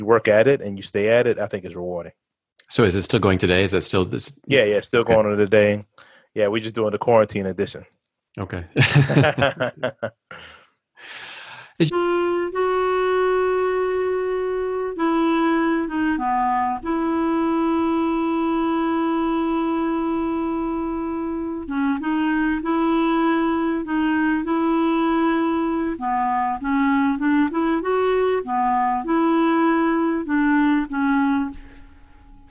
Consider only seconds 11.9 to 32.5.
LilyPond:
\new Staff \with { instrumentName = "clarinet" } { \time 4/4 \tempo 4 = 98 f'4 fis'2.~ | fis'4 e'4. dis'8 b4 | e'1~ | e'1 |
cis'8 dis'4 e'2 dis'8~ | dis'8 e'2~ e'8 b4 | cis'4 d'8 e'8 fis'4 b4 | e'2 d'4 cis'4 | }